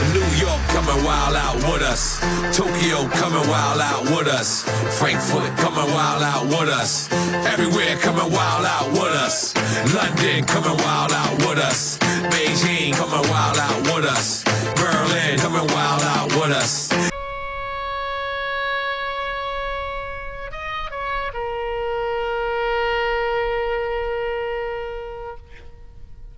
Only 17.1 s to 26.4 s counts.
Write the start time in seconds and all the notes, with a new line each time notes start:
17.10 C#5
20.51 D#5
20.90 C#5
21.33 A#4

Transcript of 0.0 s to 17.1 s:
New York coming wild out with us. Tokyo coming wild out with us. Frankfurt coming wild out with us. Everywhere coming wild out with us. London coming wild out with us. Beijing coming wild out with us. Berlin coming wild out with us.